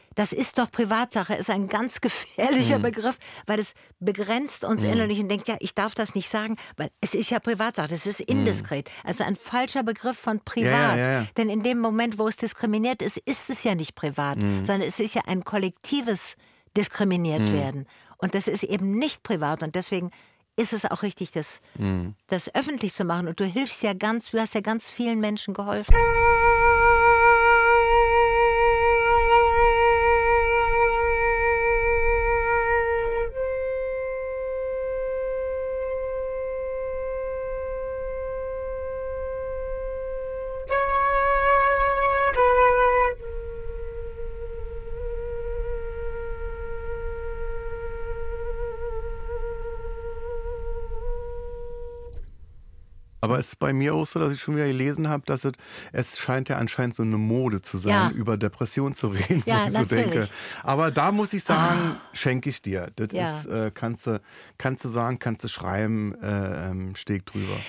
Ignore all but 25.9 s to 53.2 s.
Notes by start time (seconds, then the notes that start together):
25.92 A#4
33.28 C5
40.69 C#5
42.35 B4
43.12 A#4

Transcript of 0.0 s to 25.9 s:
das ist doch Privatsache, ist ein ganz gefährlicher Mhm. Begriff, weil es begrenzt uns innerlich und denkt, ja, ich darf das nicht sagen, weil es ist ja Privatsache, das ist indiskret. Also ein falscher Begriff von privat. Mhm. Ja, ja, ja. Denn in dem Moment, wo es diskriminiert ist, ist es ja nicht privat, Mhm. sondern es ist ja ein kollektives diskriminiert Mhm. werden. Und das ist eben nicht privat und deswegen ist es auch richtig, das, Mhm. das öffentlich zu machen. Und du hilfst ja ganz, du hast ja ganz vielen Menschen geholfen.